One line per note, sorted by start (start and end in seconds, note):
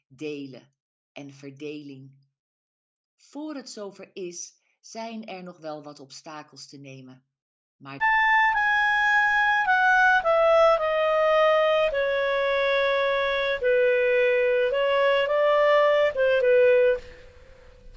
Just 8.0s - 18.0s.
8.00 8.53 A5
8.53 9.65 G#5
9.65 10.21 F#5
10.23 10.78 E5
10.78 11.90 D#5
11.91 13.59 C#5
13.61 14.71 B4
14.71 15.27 C#5
15.27 16.11 D5
16.14 16.41 C5
16.41 16.97 B4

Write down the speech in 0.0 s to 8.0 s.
delen en verdeling. Voor het zover is, zijn er nog wel wat obstakels te nemen. Maar